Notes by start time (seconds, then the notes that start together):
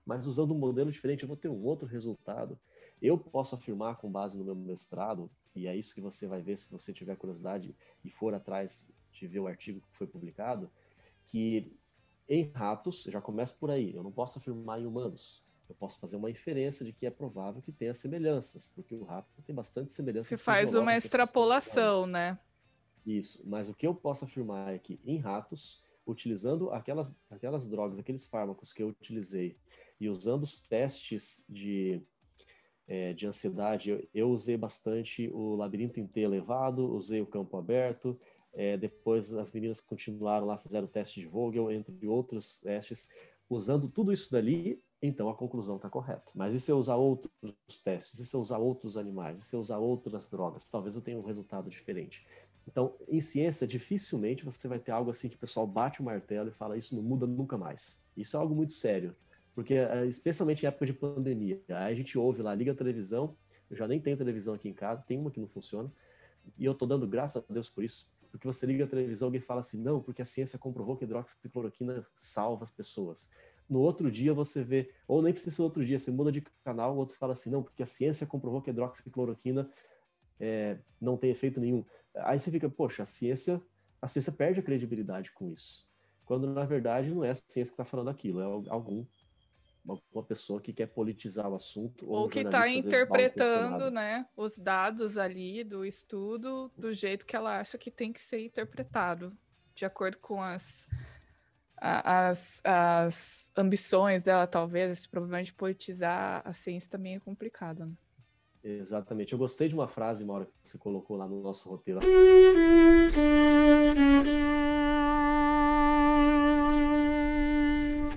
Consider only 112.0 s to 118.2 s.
112.02 F#4
112.54 E4
113.15 D4
113.95 C#4
114.24 D4